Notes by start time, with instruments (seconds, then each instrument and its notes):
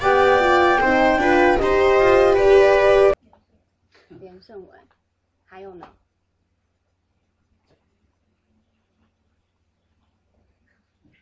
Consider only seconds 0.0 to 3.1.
0.00 double bass B3, horn G4, viola D5, flute G5
0.39 horn F4
0.80 double bass C4, horn D#4, viola C5
1.17 double bass D4, horn F4, viola B4
1.57 double bass D#4, horn G4, viola C5, flute D#5
1.99 double bass F4
2.33 double bass G4, viola B4, flute D5